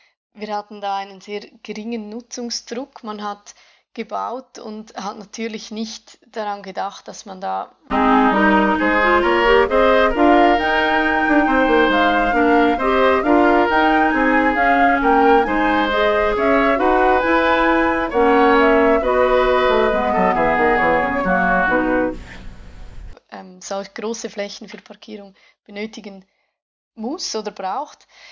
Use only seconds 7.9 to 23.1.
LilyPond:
<<
  \new Staff \with { instrumentName = "flute" } { \time 4/4 \tempo 4 = 135 gis'4 ais'4 c''4 cis''4 | dis''4 f''4 g''2~ | g''4 f''2 dis''4 | f''4 g''4 gis''4 f''4 |
g''4 gis''4 dis''4 e''4 | fis''4 gis''2 fis''4 | e''4 dis''2. | e''8 dis''8 cis''2 b'4 | }
  \new Staff \with { instrumentName = "oboe" } { \time 4/4 dis'2 gis'4 ais'4 | c''4 ais'2. | c''2 ais'4 c''4 | ais'2 gis'2 |
ais'4 c''2 cis''4 | b'2. cis''4~ | cis''4 b'2~ b'8 a'8 | gis'2 fis'2 | }
  \new Staff \with { instrumentName = "clarinet" } { \time 4/4 c'4 dis'4. f'4 g'8 | gis'4 f'4 dis'2~ | dis'2 d'4 g'4 | f'4 dis'2 cis'4~ |
cis'4 dis'4 gis'2 | fis'4 e'2 cis'4~ | cis'4 fis'2 b4~ | b2 ais4 dis'4 | }
  \new Staff \with { instrumentName = "bassoon" } { \time 4/4 gis4 g4 gis4 ais4 | c'4 d'4 dis'4. d'8 | c'8 ais8 gis4 ais4 c'4 | d'4 dis'4 c'4 cis'4 |
ais4 gis2 cis'4 | dis'4 e'2 ais4~ | ais4 b4. a8 gis8 fis8 | e8 dis8 e8 cis8 fis4 b,4 | }
>>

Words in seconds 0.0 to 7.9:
wir hatten da einen sehr geringen Nutzungsdruck. Man hat gebaut und hat natürlich nicht daran gedacht, dass man da